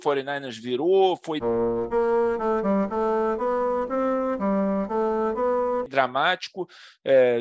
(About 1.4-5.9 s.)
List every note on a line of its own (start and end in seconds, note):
1.40 1.87 A#2
1.90 2.38 A#3
2.38 2.62 A3
2.62 2.87 G3
2.89 3.37 A3
3.37 3.87 B3
3.88 4.38 C4
4.38 4.87 G3
4.87 5.34 A3
5.34 5.84 B3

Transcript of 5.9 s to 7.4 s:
dramático. É,